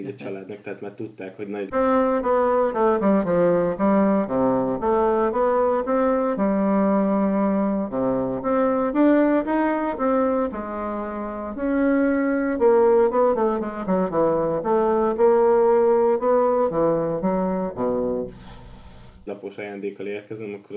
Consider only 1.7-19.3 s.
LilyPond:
\new Staff \with { instrumentName = "bassoon" } { \time 4/4 \tempo 4 = 116 c'4 b4 a8 g8 f4 | g4 c4 a4 b4 | c'4 g2. | c4 c'4 d'4 dis'4 |
c'4 gis2 cis'4~ | cis'4 ais4 b8 a8 gis8 fis8 | e4 a4 ais2 | b4 e4 fis4 b,4 | }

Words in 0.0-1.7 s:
így a családnak, tehát már tudták, hogy nagy